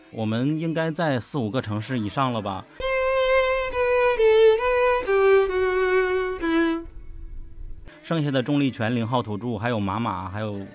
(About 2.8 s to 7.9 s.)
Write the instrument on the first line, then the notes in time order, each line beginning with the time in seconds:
violin
2.80 C5
3.72 B4
4.17 A4
4.58 B4
5.06 G4
5.49 F#4
6.40 E4